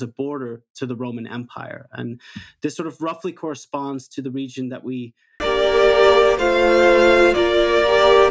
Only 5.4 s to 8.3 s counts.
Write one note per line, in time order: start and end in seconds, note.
5.40 6.37 A#3
5.40 6.39 G4
5.40 6.37 A#4
5.40 6.37 D5
6.37 7.34 A3
6.37 7.84 F4
6.37 7.34 C5
6.37 7.33 F5
7.33 8.31 A#3
7.33 8.31 A#4
7.33 8.30 D5
7.87 8.31 G4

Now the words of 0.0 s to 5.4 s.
a border to the Roman Empire. And this sort of roughly corresponds to the region that we